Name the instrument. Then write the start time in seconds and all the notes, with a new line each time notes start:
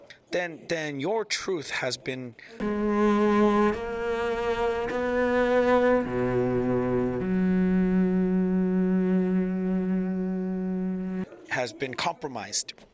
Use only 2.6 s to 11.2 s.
cello
2.60 G#3
3.73 A#3
4.89 B3
6.05 B2
7.20 F#3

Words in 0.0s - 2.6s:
then then your truth has been